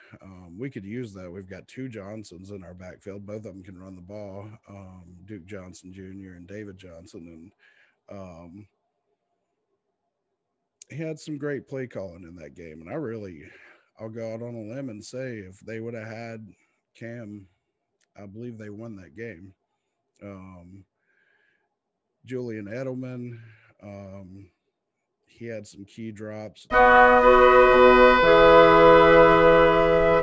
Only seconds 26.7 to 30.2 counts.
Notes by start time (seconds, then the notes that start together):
26.70 B3 F#4 D#5
27.22 F#4 B4
27.70 B2
28.21 E3 G#4 E5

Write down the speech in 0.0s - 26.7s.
Um, we could use that. We've got two Johnsons in our backfield. Both of them can run the ball. Um, Duke Johnson Jr. and David Johnson, and um, he had some great play calling in that game. And I really, I'll go out on a limb and say if they would have had Cam, I believe they won that game. Um, Julian Edelman. Um, he had some key drops.